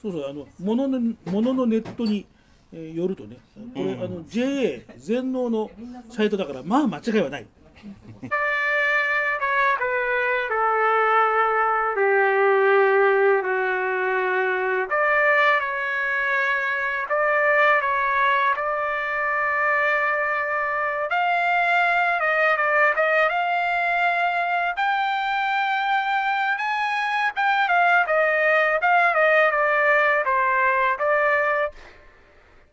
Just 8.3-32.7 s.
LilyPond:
\new Staff \with { instrumentName = "trumpet" } { \time 4/4 \tempo 4 = 82 d''4. cis''8 b'4 a'4~ | a'4 g'2 fis'4~ | fis'4 d''4 cis''2 | d''4 cis''4 d''2~ |
d''4. f''4. dis''8 d''8 | dis''8 f''2 g''4.~ | g''4 gis''4 g''8 f''8 dis''4 | f''8 dis''8 d''4 c''4 d''4 | }